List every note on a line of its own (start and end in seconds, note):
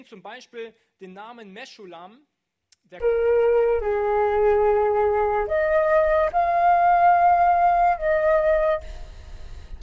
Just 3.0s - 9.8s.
3.00 3.81 A#4
3.81 5.47 G#4
5.47 6.30 D#5
6.32 7.97 F5
7.97 8.80 D#5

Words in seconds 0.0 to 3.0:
zum Beispiel den Namen Meschulam, der